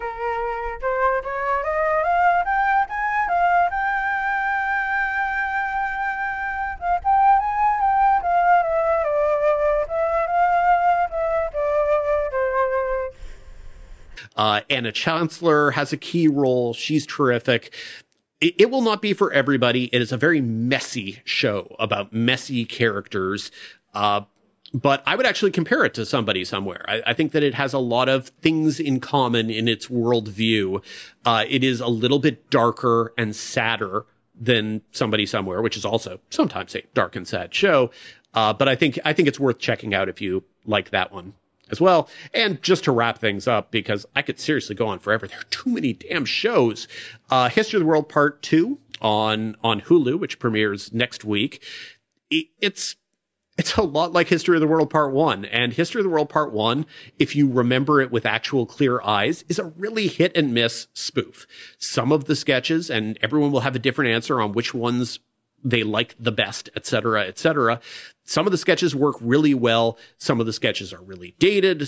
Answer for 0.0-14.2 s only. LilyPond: \new Staff \with { instrumentName = "flute" } { \time 4/4 \tempo 4 = 146 ais'2 c''4 cis''4 | dis''4 f''4 g''4 gis''4 | f''4 g''2.~ | g''1~ |
g''8 f''8 g''4 gis''4 g''4 | f''4 e''4 d''2 | e''4 f''2 e''4 | d''2 c''2 | }